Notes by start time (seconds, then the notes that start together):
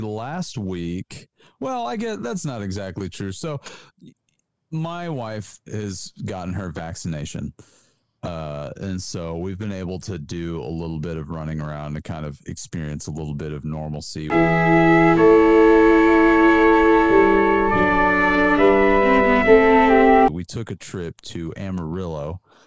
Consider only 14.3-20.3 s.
14.30 E3 E4 G#4 E5
15.15 A3 A4 C#5
17.09 G3
17.70 F#3 D4 D5
18.56 G3 B4 E5
19.02 C4
19.24 B3
19.45 A3 C4 A4
19.88 G4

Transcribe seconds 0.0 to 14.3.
Last week, well, I get that's not exactly true. So, my wife has gotten her vaccination, uh, and so we've been able to do a little bit of running around to kind of experience a little bit of normalcy.